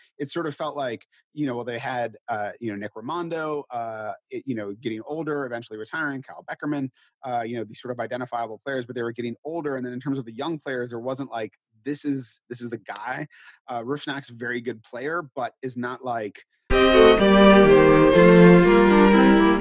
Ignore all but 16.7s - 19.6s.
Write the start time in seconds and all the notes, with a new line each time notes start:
16.70 C4 G4 D#5
16.92 A3 F#4
17.18 G3 A#3 G4 D5
17.64 D#3 C5
18.12 F3 A3 F4
18.64 G3 A#3 A#4
18.89 D4
19.12 C4 E4
19.38 A#3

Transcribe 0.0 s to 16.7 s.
it sort of felt like you know well they had uh, you know nick rimando uh, it, you know getting older eventually retiring kyle beckerman uh, you know these sort of identifiable players but they were getting older and then in terms of the young players there wasn't like this is this is the guy. Uh, Rusnak's a very good player but is not like